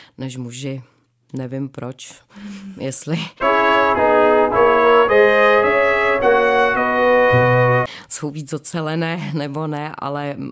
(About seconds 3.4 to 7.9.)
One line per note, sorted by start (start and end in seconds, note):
3.40 3.96 C#4
3.40 3.97 E4
3.40 4.82 G#4
3.40 3.94 C#5
3.94 4.52 B3
3.94 4.51 D#4
3.94 4.50 G#4
4.51 5.08 A#3
4.51 5.07 E4
4.51 5.09 C#5
4.82 5.08 A#4
5.07 5.63 G#3
5.07 6.19 G#4
5.07 5.62 C5
5.07 5.63 D#5
5.62 6.19 C#4
5.62 6.74 C#5
5.62 6.19 E5
6.21 6.74 A#3
6.21 7.86 F#4
6.21 6.76 F#5
6.74 7.31 B3
6.74 7.86 B4
6.74 7.86 D#5
7.31 7.86 B2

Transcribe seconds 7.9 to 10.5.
jsou víc ocelené nebo ne, ale